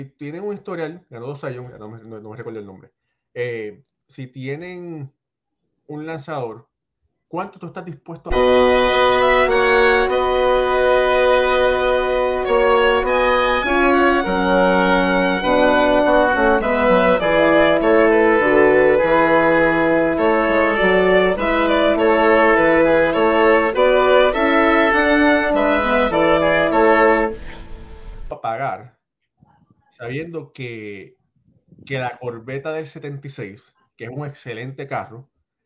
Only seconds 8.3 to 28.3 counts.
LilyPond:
<<
  \new Staff \with { instrumentName = "violin" } { \time 4/4 \tempo 4 = 101 dis''4. e''8 fis''4 dis''4~ | dis''2. cis''4 | gis''4. fis''2~ fis''8~ | fis''2 e''4 d''4 |
cis''8 b'2.~ b'8 | cis''4 d''4 e''8 d''8 cis''4 | b'4 cis''4 d''4 e''4 | fis''4 e''4 d''4 cis''4 | }
  \new Staff \with { instrumentName = "oboe" } { \time 4/4 b'2 cis''4 b'4~ | b'2. cis''4 | dis''4 cis''4 ais'2 | b'4 fis'4 b'4 gis'4 |
a'2 gis'2 | a'2 b'4 a'4~ | a'8 gis'8 a'4 b'4 a'4~ | a'4 b'4 a'8 gis'8 a'4 | }
  \new Staff \with { instrumentName = "horn" } { \time 4/4 fis'1~ | fis'1~ | fis'4 f'4 cis'2 | d'4. cis'8 b4 e'4~ |
e'4 fis'4 e'2~ | e'4 fis'4 e'2~ | e'2 fis'4 e'4 | d'4. b8 e'2 | }
  \new Staff \with { instrumentName = "bassoon" } { \time 4/4 b,4 b4 ais4 b4~ | b2. ais4 | b4 cis'4 fis2 | b,4 b8 a8 gis8 fis8 e4 |
a4 d4 e2 | a8 gis8 fis4 gis4 a4 | e4 a4 b4 cis'4 | d'4 gis4 e4 a4 | }
>>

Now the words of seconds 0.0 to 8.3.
tienen un historial, ganó dos años, no no me recuerdo el nombre. si tienen un lanzador, ¿cuánto tú estás dispuesto